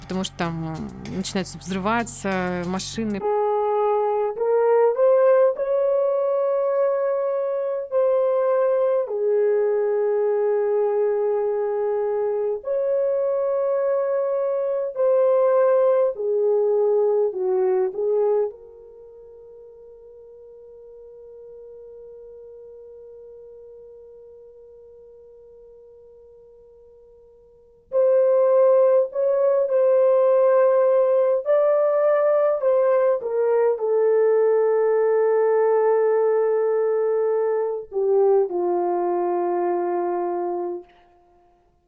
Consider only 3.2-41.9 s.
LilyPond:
\new Staff \with { instrumentName = "horn" } { \time 4/4 \tempo 4 = 51 gis'4 ais'8 c''8 cis''2 | c''4 gis'2. | cis''2 c''4 gis'4 | fis'8 gis'8 ais'2.~ |
ais'1~ | ais'4 c''4 cis''8 c''4. | d''4 c''8 ais'8 a'2~ | a'4. g'8 f'2 | }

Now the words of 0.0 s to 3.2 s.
потому что там начинается взрываться, машины